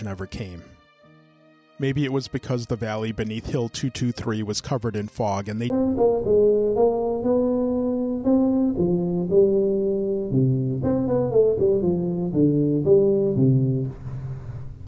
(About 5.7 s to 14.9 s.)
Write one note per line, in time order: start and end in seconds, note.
5.70 5.95 C4
5.97 6.22 A#3
6.24 6.75 G#3
6.75 7.23 A#3
7.23 8.23 B3
8.23 8.74 C4
8.77 9.28 F3
9.30 10.30 G3
10.30 10.81 C3
10.83 11.07 C4
11.07 11.31 B3
11.31 11.56 A3
11.59 11.81 G3
11.81 12.32 F3
12.33 12.84 D3
12.84 13.35 G3
13.36 13.87 C3